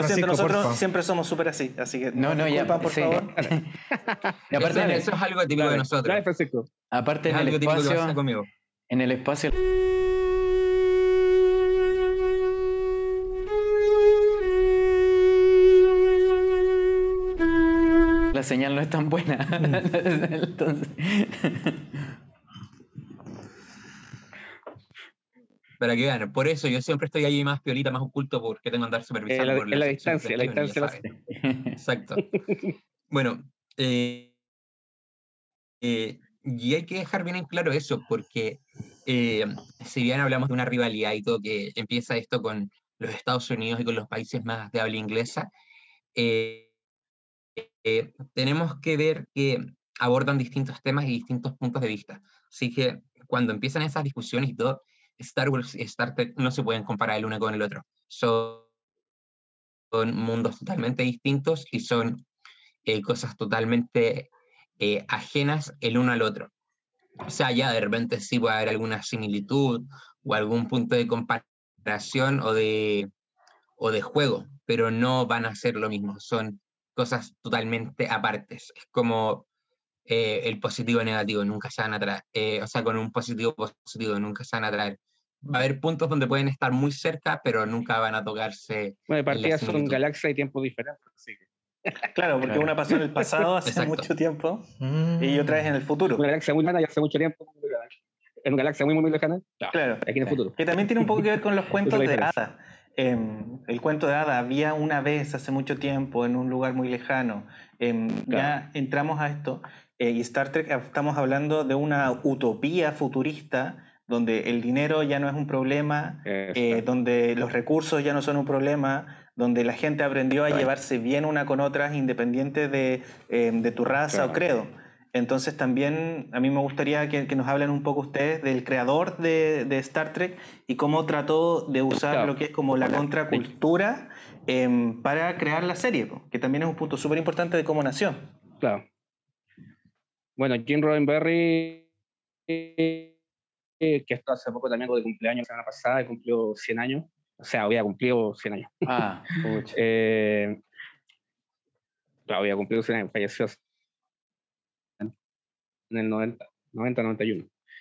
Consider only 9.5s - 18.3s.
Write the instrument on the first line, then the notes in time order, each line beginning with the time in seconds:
viola
9.53 F#4
13.47 G#4
14.39 F#4
17.39 E4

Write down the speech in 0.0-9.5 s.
siento, Francisco, nosotros porfa. siempre somos súper así, así que No, no, ya, por sí. favor. Y aparte, eso, en el, eso es algo típico de nosotros. dale, Francisco. aparte Es en el algo típico que pasa espacio, conmigo. en el espacio